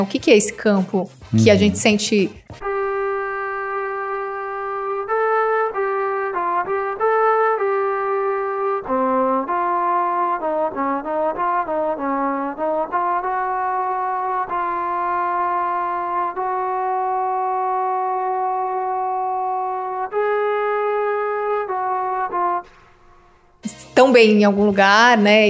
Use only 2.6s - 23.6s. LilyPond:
\new Staff \with { instrumentName = "trombone" } { \time 4/4 \tempo 4 = 96 g'1 | a'4 g'4 f'8 g'8 a'4 | g'2 c'4 f'4~ | f'8 dis'8 cis'8 dis'8 f'8 dis'8 cis'4 |
dis'8 f'8 fis'2 f'4~ | f'2 fis'2~ | fis'1 | gis'2~ gis'8 fis'4 f'8 | }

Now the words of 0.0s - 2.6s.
O que, que é esse campo que a gente sente